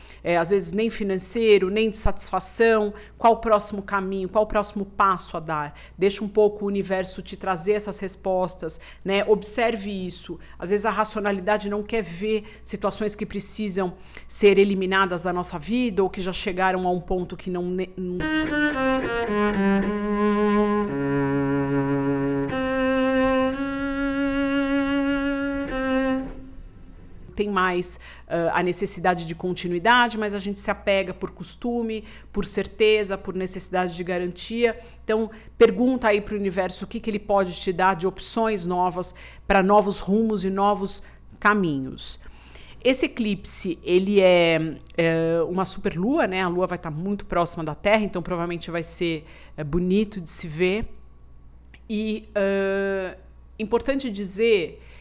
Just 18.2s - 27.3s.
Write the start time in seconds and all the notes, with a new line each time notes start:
18.20 D#4
18.49 D4
18.74 C4
19.04 A#3
19.27 G#3
19.55 G3
19.85 G#3
20.88 C#3
22.51 C4
23.53 C#4
25.70 C4